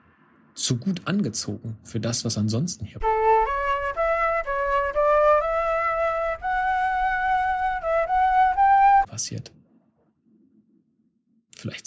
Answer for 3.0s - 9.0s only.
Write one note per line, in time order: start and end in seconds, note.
3.02 3.45 A4
3.45 3.94 C#5
3.95 4.44 E5
4.45 4.93 C#5
4.94 5.41 D5
5.41 6.37 E5
6.41 7.81 F#5
7.81 8.06 E5
8.06 8.54 F#5
8.55 9.04 G5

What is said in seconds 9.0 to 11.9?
passiert. Vielleicht